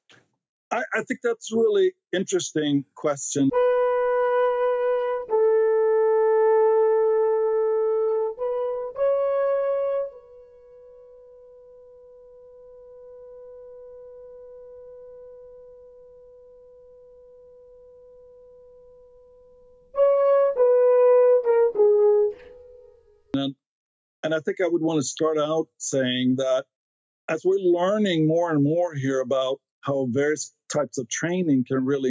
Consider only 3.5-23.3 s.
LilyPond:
\new Staff \with { instrumentName = "horn" } { \time 4/4 \tempo 4 = 102 b'2. a'4~ | a'1~ | a'16 b'4 cis''2 b'8.~ | b'1~ |
b'1~ | b'1~ | b'1 | cis''4 b'4. ais'8 gis'4 | }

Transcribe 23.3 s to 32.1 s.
And, and I think I would want to start out saying that as we're learning more and more here about how various types of training can really